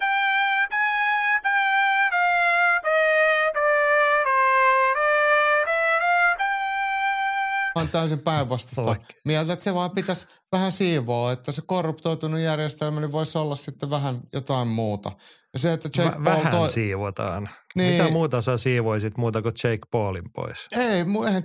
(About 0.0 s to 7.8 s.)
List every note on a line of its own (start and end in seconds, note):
0.00 0.69 G5
0.70 1.41 G#5
1.43 2.11 G5
2.11 2.81 F5
2.83 3.54 D#5
3.54 4.24 D5
4.24 4.94 C5
4.94 5.65 D5
5.66 6.00 E5
6.00 6.35 F5
6.38 7.76 G5